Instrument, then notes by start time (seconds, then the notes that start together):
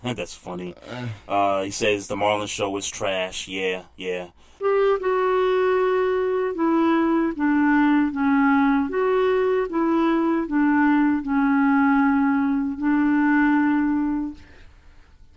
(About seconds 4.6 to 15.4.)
clarinet
4.60 G4
5.00 F#4
6.54 E4
7.36 D4
8.11 C#4
8.89 F#4
9.69 E4
10.47 D4
11.22 C#4
12.78 D4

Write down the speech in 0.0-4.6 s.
That's funny. Uh, he says the Marlon show was trash. Yeah, yeah.